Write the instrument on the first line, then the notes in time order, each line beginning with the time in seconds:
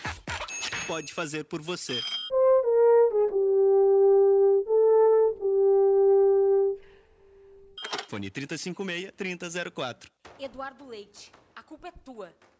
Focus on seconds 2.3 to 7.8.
horn
2.30 C5
2.63 A#4
3.11 G#4
3.31 G4
4.66 A4
5.40 G4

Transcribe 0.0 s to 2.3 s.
pode fazer por você.